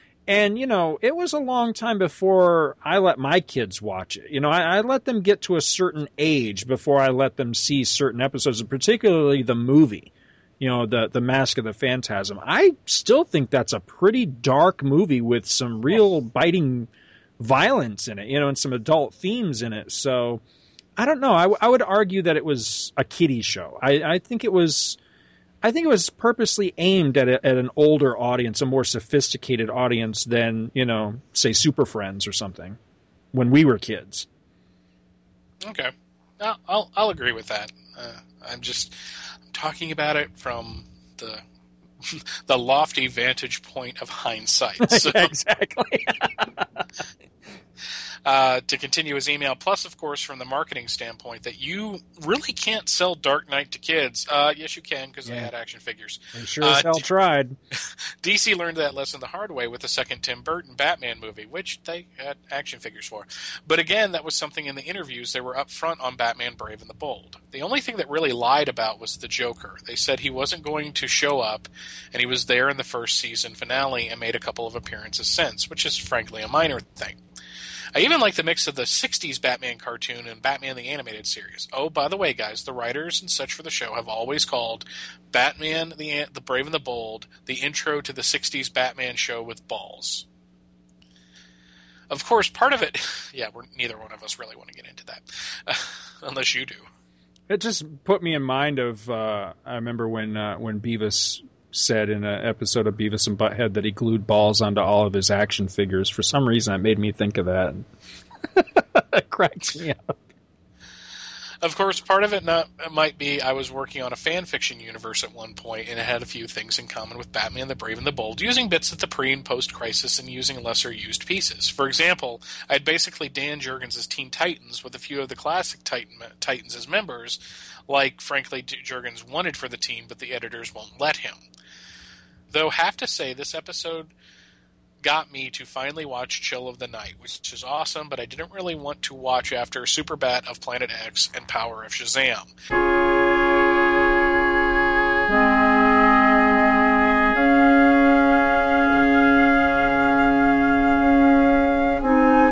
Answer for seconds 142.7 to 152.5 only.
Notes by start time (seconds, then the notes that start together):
142.70 C#3 F4 G#4 C#5
145.27 G#3 C4 D#5
147.33 C#4 F5
148.92 C#3
150.99 C#4
152.01 C4 D#4 G#5